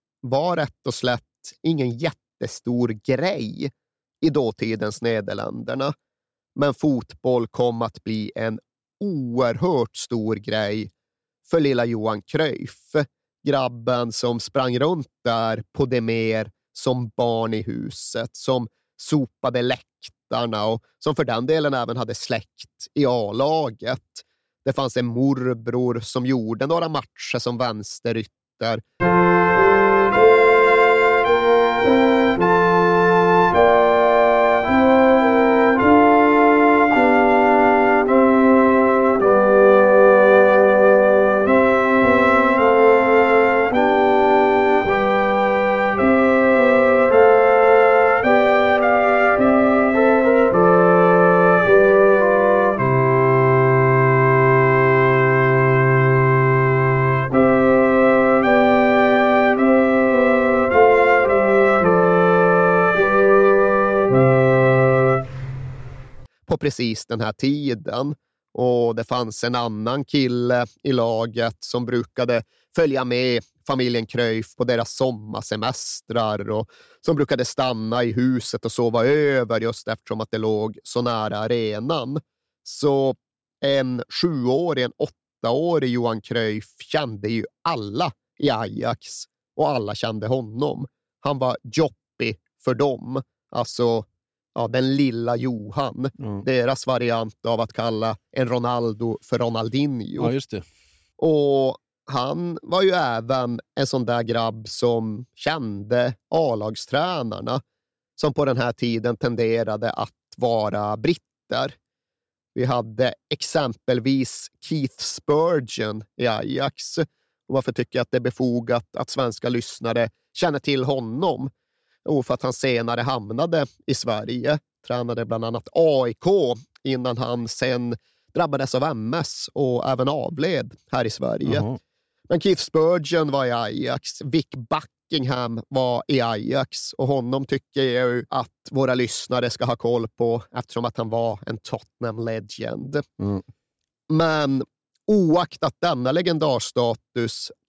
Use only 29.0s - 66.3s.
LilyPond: <<
  \new Staff \with { instrumentName = "trumpet" } { \time 4/4 \tempo 4 = 53 c''4 f''4 g''4 a''4 | g''2 f''2 | e''4 d''2 e''4 | f''4 g''2 e''4 |
f''4 g''8 f''8 e''4 d''4~ | d''4 c''2.~ | c''4 e''4 g''4 e''4 | f''8 e''8 d''2 e''4 | }
  \new Staff \with { instrumentName = "horn" } { \time 4/4 a'4 c''4 ais'4 a'4 | d''4 c''8 ais'8 a'4 g'4~ | g'1 | a'4 g'4 b'4 c''4~ |
c''4 d''4. c''4. | b'4 g'2.~ | g'4 c''4 d''4 c''4~ | c''2 b'4 c''4 | }
  \new Staff \with { instrumentName = "trombone" } { \time 4/4 f'2~ f'8 e'8 f'4~ | f'4 e'4 f'4 d'4 | c'4 b2 c'4~ | c'4 d'4 g'2 |
a'4 g'4. a'16 ais'16 a'4 | g'8 f'8 e'2.~ | e'4 g'2. | f'8 g'8 a'4 g'2 | }
  \new Staff \with { instrumentName = "tuba" } { \time 4/4 f8 g8 a4 ais8 c'8 f4 | ais4 c'4 d'4 b4 | c'4 g2 c'8 b8 | a4 b4 g4 c'8 b8 |
a4 b4 c'4 f4 | g4 c2.~ | c4 c'4 b4 c'8 b8 | a8 g8 f4 g4 c4 | }
>>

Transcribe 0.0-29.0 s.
var rätt och slätt ingen jättestor grej i dåtidens Nederländerna. Men fotboll kom att bli en oerhört stor grej för lilla Johan Cruyff. Grabben som sprang runt där på det mer som barn i huset, som sopade läktarna och som för den delen även hade släkt i A-laget. Det fanns en morbror som gjorde några matcher som vänsterytter